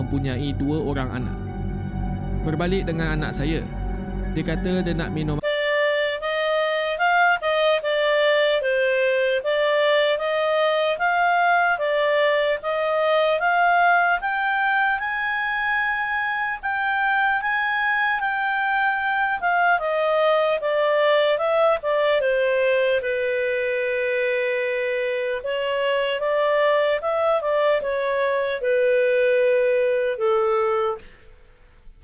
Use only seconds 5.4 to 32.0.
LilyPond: \new Staff \with { instrumentName = "clarinet" } { \time 4/4 \tempo 4 = 75 d''4 dis''4 f''8 dis''8 d''4 | c''4 d''4 dis''4 f''4 | d''4 dis''4 f''4 g''4 | gis''2 g''4 gis''4 |
g''4. f''8 dis''4 d''4 | e''8 d''8 c''4 b'2~ | b'4 cis''4 d''4 e''8 d''8 | cis''4 b'2 a'4 | }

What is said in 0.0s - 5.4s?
mempunyai dua orang anak. Berbalik dengan anak saya, dia kata dia nak minum